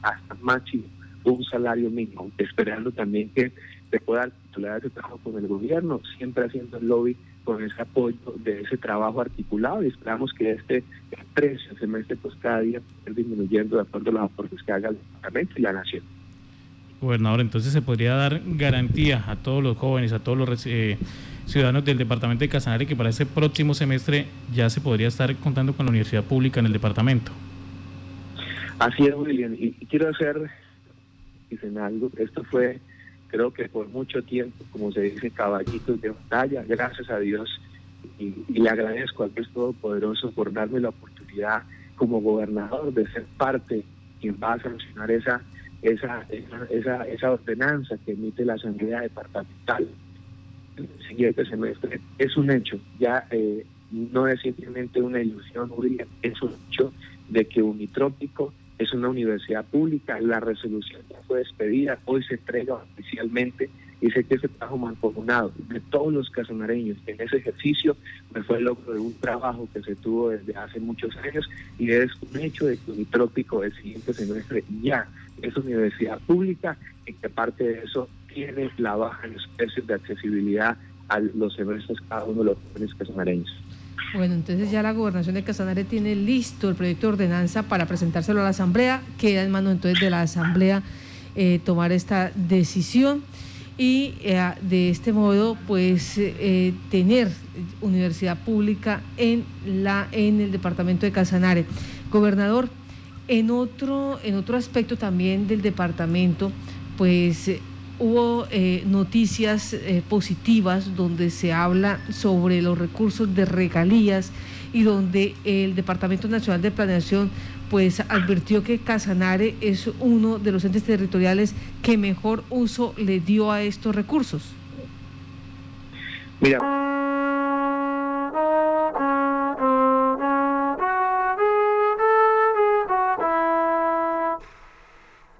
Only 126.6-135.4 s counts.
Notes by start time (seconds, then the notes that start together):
126.60 C#4
128.33 D#4
128.97 C#4
129.58 C4
130.18 C#4
130.79 F#4
131.37 G#4
131.98 A4
132.55 G#4
132.88 F#4
133.19 E4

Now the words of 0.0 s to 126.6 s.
hasta máximo un salario mínimo, esperando también que se pueda titular ese trabajo con el gobierno, siempre haciendo el lobby con ese apoyo de ese trabajo articulado y esperamos que este precio semestre pues cada día esté disminuyendo de acuerdo a los aportes que haga el departamento y la nación. Gobernador, entonces se podría dar garantía a todos los jóvenes, a todos los eh, ciudadanos del departamento de Casanare que para ese próximo semestre ya se podría estar contando con la universidad pública en el departamento. Así es, William, y quiero hacer dicen algo. Esto fue, creo que por mucho tiempo, como se dice, caballitos de batalla, gracias a Dios. Y, le agradezco al Dios Todopoderoso por darme la oportunidad como gobernador de ser parte quien va a sancionar esa, esa, esa, esa, ordenanza que emite la Asamblea Departamental el siguiente semestre. Es un hecho, ya eh, no es simplemente una ilusión, es un hecho de que Unitrópico es una universidad pública, la resolución ya fue despedida, hoy se entrega oficialmente y sé que ese trabajo mancomunado de todos los casonareños en ese ejercicio me fue el logro de un trabajo que se tuvo desde hace muchos años y es un hecho de que Unitrópico el siguiente semestre ya es universidad pública y que aparte de eso tiene la baja en los precios de accesibilidad a los semestres cada uno de los jóvenes casonareños. Bueno, entonces ya la gobernación de Casanare tiene listo el proyecto de ordenanza para presentárselo a la Asamblea. Queda en manos entonces de la Asamblea eh, tomar esta decisión y eh, de este modo pues eh, tener universidad pública en la en el departamento de Casanare. Gobernador, en otro en otro aspecto también del departamento, pues hubo eh, noticias eh, positivas donde se habla sobre los recursos de regalías y donde el Departamento Nacional de Planeación pues advirtió que Casanare es uno de los entes territoriales que mejor uso le dio a estos recursos. Mira